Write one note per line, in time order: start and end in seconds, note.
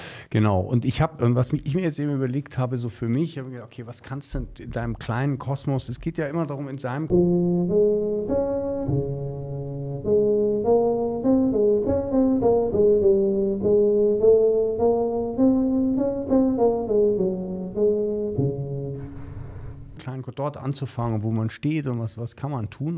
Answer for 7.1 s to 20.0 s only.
7.10 7.68 F3
7.68 8.28 G#3
8.28 8.87 C#4
8.87 10.05 C#3
10.05 10.64 G#3
10.64 11.23 A#3
11.23 11.52 C4
11.52 11.82 G#3
11.86 12.11 C#4
12.11 12.41 C4
12.41 12.71 A#3
12.72 13.01 G#3
13.01 13.60 G3
13.63 14.19 G#3
14.19 14.78 A3
14.78 15.37 A#3
15.37 15.96 C4
15.97 16.26 C#4
16.29 16.58 C4
16.58 16.87 A#3
16.87 17.17 G#3
17.17 17.75 F#3
17.75 18.34 G#3
18.37 18.97 C#3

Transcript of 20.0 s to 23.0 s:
kleinen dort anzufangen, wo man steht und was, was kann man tun.